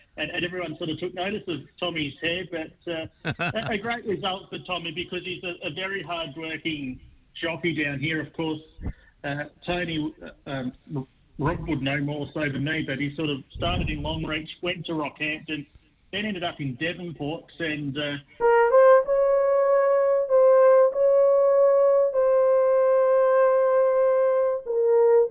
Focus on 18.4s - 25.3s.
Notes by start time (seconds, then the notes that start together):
18.40 A#4
18.70 C5
19.05 C#5
20.29 C5
20.92 C#5
22.13 C5
24.66 A#4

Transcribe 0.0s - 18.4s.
and, and, everyone sort of took notice of Tommy's hair, but uh, a, a, great result for Tommy because he's a, a very hard-working jockey down here. Of course, uh, Tony uh, um, Rob would know more so than me, but he sort of started in Longreach, went to Rockhampton, then ended up in Devonport, and uh,